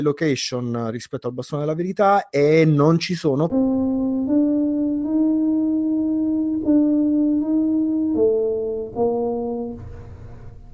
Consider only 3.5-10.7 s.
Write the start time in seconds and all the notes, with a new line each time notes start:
3.50 C4
4.27 D4
5.04 D#4
6.65 D4
7.41 D#4
8.14 A3
8.95 A#3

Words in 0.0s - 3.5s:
location rispetto al bastone della verità e non ci sono